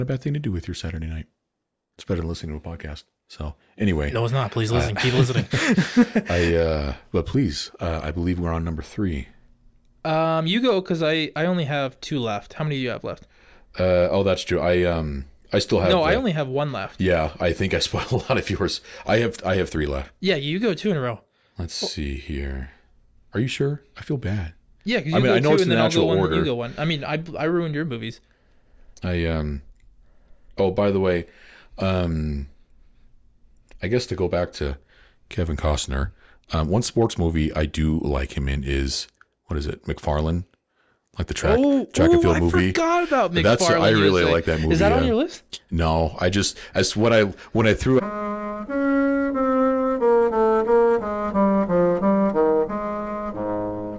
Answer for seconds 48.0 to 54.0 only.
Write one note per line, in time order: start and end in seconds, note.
48.00 48.65 G#3
48.68 49.33 C#4
49.33 49.99 C4
49.99 50.30 A#3
50.30 50.63 A3
50.66 50.99 A#3
51.00 51.32 G#3
51.32 51.66 G3
51.67 52.00 F3
52.00 52.32 G3
52.32 52.66 D#3
52.68 53.33 G#3
53.33 53.99 G#2